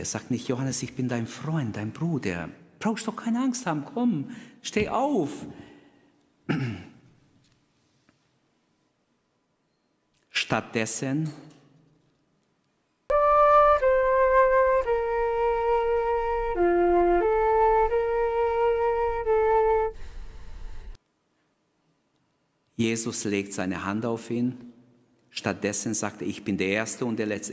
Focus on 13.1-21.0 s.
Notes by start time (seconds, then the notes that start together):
13.10 D5
13.81 C5
14.85 A#4
16.55 F4
17.21 A4
17.89 A#4
19.25 A4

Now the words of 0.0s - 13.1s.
Er sagt nicht, Johannes, ich bin dein Freund, dein Bruder, Brauchst doch keine Angst haben, komm, steh auf. Stattdessen,